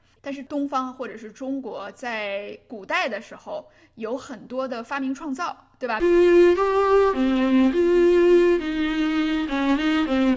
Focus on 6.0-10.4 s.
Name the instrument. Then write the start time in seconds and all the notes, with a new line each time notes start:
viola
6.00 F4
6.55 G4
7.13 C4
7.73 F4
8.59 D#4
9.48 C#4
9.77 D#4
10.05 C4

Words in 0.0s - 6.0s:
但是东方或者是中国在古代的时候有很多的发明创造，对吧？